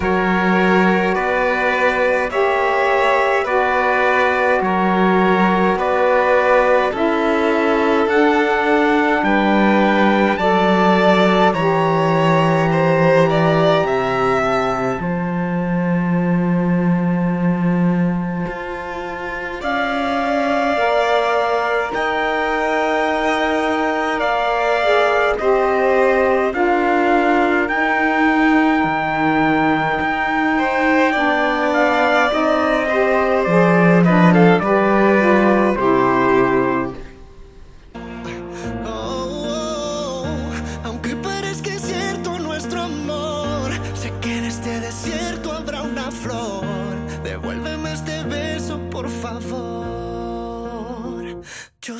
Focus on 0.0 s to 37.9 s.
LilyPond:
<<
  \new Staff \with { instrumentName = "trumpet" } { \time 4/4 \tempo 4 = 52 cis''4 d''4 e''4 d''4 | cis''4 d''4 e''4 fis''4 | g''4 a''4 ais''2~ | ais''8 a''2.~ a''8~ |
a''4 f''2 g''4~ | g''4 f''4 dis''4 f''4 | g''2.~ g''8 f''8 | dis''4 d''8 dis''16 f''16 d''4 c''4 | }
  \new Staff \with { instrumentName = "violin" } { \time 4/4 ais'4 b'4 cis''4 b'4 | ais'4 b'4 a'2 | b'4 d''4 cis''4 c''8 d''8 | e''4 c''2.~ |
c''4 d''2 dis''4~ | dis''4 d''4 c''4 ais'4~ | ais'2~ ais'8 c''8 d''4~ | d''8 c''4 b'16 a'16 b'4 g'4 | }
  \new Staff \with { instrumentName = "saxophone" } { \time 4/4 fis'2 g'4 fis'4~ | fis'2 e'4 d'4~ | d'4 a'4 g'2~ | g'4 f'2.~ |
f'2 ais'2~ | ais'4. gis'8 g'4 f'4 | dis'2. d'4 | dis'8 g'8 gis'8 d'8 g'8 f'8 e'4 | }
  \new Staff \with { instrumentName = "cello" } { \time 4/4 fis4 b4 ais4 b4 | fis4 b4 cis'4 d'4 | g4 fis4 e2 | c4 f2. |
f'4 cis'4 ais4 dis'4~ | dis'4 ais4 c'4 d'4 | dis'4 dis4 dis'4 b4 | c'4 f4 g4 c4 | }
>>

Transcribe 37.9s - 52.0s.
Oh, Aunque parezca cierto nuestro amor, sé que en este desierto habrá una flor. Devuélveme este beso, por favor. Yo